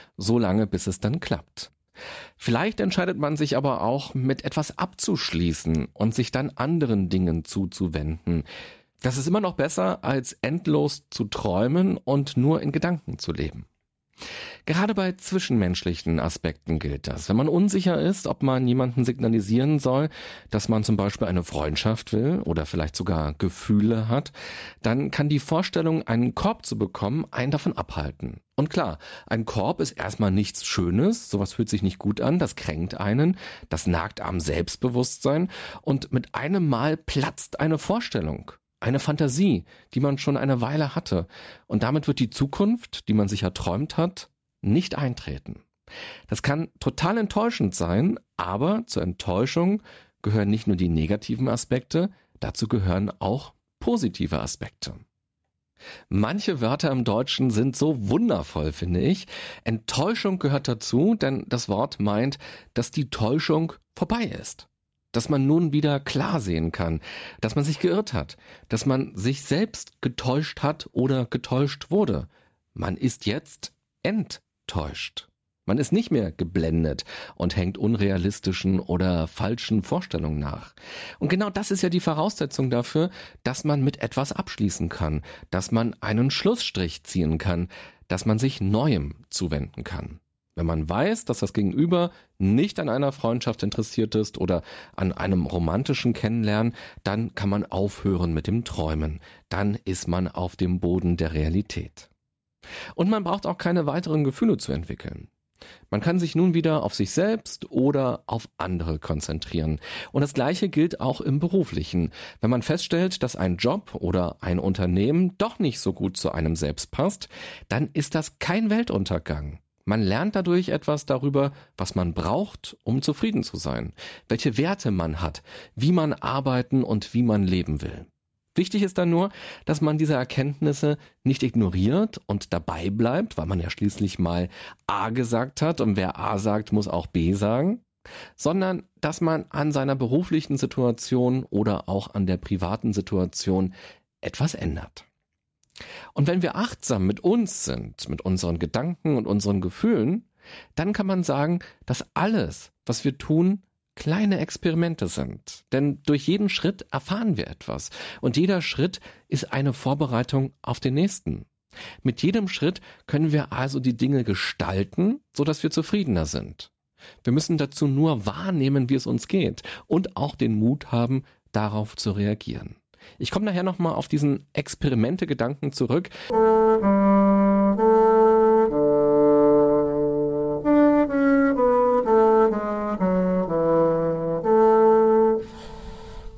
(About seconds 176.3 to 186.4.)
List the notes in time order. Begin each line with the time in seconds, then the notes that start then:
176.30 A3
176.81 G3
177.76 A3
178.69 D3
180.63 D4
181.07 C#4
181.54 B3
182.04 A3
182.49 G#3
182.98 F#3
183.46 E3
184.42 A3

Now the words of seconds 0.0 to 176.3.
so lange, bis es dann klappt. Vielleicht entscheidet man sich aber auch, mit etwas abzuschließen und sich dann anderen Dingen zuzuwenden. Das ist immer noch besser, als endlos zu träumen und nur in Gedanken zu leben. Gerade bei zwischenmenschlichen Aspekten gilt das. Wenn man unsicher ist, ob man jemanden signalisieren soll, dass man zum Beispiel eine Freundschaft will oder vielleicht sogar Gefühle hat, dann kann die Vorstellung, einen Korb zu bekommen, einen davon abhalten. Und klar, ein Korb ist erstmal nichts Schönes, sowas fühlt sich nicht gut an, das kränkt einen, das nagt am Selbstbewusstsein und mit einem Mal platzt eine Vorstellung. Eine Fantasie, die man schon eine Weile hatte. Und damit wird die Zukunft, die man sich erträumt hat, nicht eintreten. Das kann total enttäuschend sein, aber zur Enttäuschung gehören nicht nur die negativen Aspekte, dazu gehören auch positive Aspekte. Manche Wörter im Deutschen sind so wundervoll, finde ich. Enttäuschung gehört dazu, denn das Wort meint, dass die Täuschung vorbei ist dass man nun wieder klar sehen kann, dass man sich geirrt hat, dass man sich selbst getäuscht hat oder getäuscht wurde. Man ist jetzt enttäuscht. Man ist nicht mehr geblendet und hängt unrealistischen oder falschen Vorstellungen nach. Und genau das ist ja die Voraussetzung dafür, dass man mit etwas abschließen kann, dass man einen Schlussstrich ziehen kann, dass man sich Neuem zuwenden kann. Wenn man weiß, dass das Gegenüber nicht an einer Freundschaft interessiert ist oder an einem romantischen Kennenlernen, dann kann man aufhören mit dem Träumen. Dann ist man auf dem Boden der Realität. Und man braucht auch keine weiteren Gefühle zu entwickeln. Man kann sich nun wieder auf sich selbst oder auf andere konzentrieren. Und das Gleiche gilt auch im beruflichen. Wenn man feststellt, dass ein Job oder ein Unternehmen doch nicht so gut zu einem selbst passt, dann ist das kein Weltuntergang. Man lernt dadurch etwas darüber, was man braucht, um zufrieden zu sein, welche Werte man hat, wie man arbeiten und wie man leben will. Wichtig ist dann nur, dass man diese Erkenntnisse nicht ignoriert und dabei bleibt, weil man ja schließlich mal A gesagt hat und wer A sagt, muss auch B sagen, sondern dass man an seiner beruflichen Situation oder auch an der privaten Situation etwas ändert. Und wenn wir achtsam mit uns sind, mit unseren Gedanken und unseren Gefühlen, dann kann man sagen, dass alles, was wir tun, kleine Experimente sind. Denn durch jeden Schritt erfahren wir etwas. Und jeder Schritt ist eine Vorbereitung auf den nächsten. Mit jedem Schritt können wir also die Dinge gestalten, so dass wir zufriedener sind. Wir müssen dazu nur wahrnehmen, wie es uns geht und auch den Mut haben, darauf zu reagieren. Ich komme nachher nochmal auf diesen Experimente-Gedanken zurück,